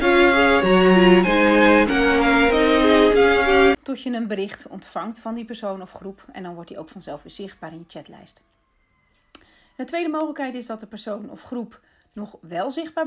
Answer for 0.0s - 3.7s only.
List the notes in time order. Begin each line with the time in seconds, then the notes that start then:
0.00 C#4 F4 C#5 F5
0.32 G#4
0.62 F#3 F#4 A#5
0.94 F4
1.23 G#3 D#4 C5 G#5
1.86 A#3 C#4 A#4 F#5
2.21 F5
2.48 C4 D#4 D#5
2.81 G#4
3.11 C#4 F5
3.45 G4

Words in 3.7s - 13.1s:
tot je een bericht ontvangt van die persoon of groep en dan wordt die ook vanzelf weer zichtbaar in je chatlijst. De tweede mogelijkheid is dat de persoon of groep nog wel zichtbaar